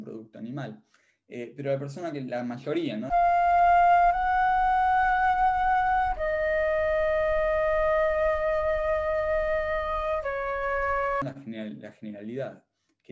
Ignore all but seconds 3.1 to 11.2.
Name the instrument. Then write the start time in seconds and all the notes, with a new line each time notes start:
flute
3.10 F5
4.12 F#5
6.16 D#5
10.23 C#5